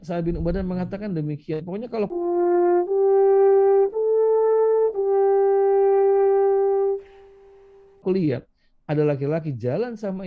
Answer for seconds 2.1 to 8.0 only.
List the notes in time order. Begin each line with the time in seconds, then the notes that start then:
2.10 F4
2.86 G4
3.92 A4
4.94 G4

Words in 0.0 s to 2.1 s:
Sa'ad bin Ubadah mengatakan demikian. Pokoknya kalau